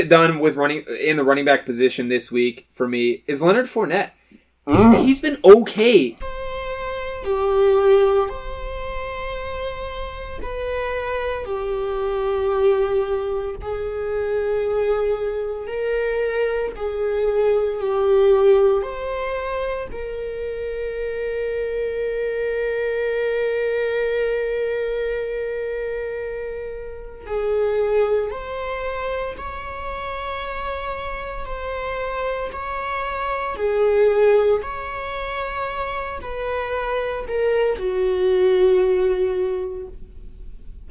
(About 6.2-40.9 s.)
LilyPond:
\new Staff \with { instrumentName = "viola" } { \time 4/4 \tempo 4 = 57 c''4 g'4 c''2 | b'4 g'2 gis'4~ | gis'4 ais'4 gis'4 g'4 | c''4 ais'2.~ |
ais'1 | gis'4 c''4 cis''2 | c''4 cis''4 gis'4 cis''4~ | cis''8 b'4 ais'8 fis'2 | }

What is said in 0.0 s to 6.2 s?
it done with running in the running back position this week for me is Leonard Fournette. He's been okay,